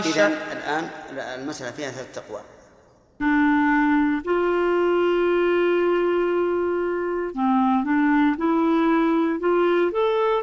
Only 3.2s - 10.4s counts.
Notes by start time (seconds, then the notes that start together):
3.20 D4
4.24 F4
7.34 C4
7.84 D4
8.37 E4
9.39 F4
9.91 A4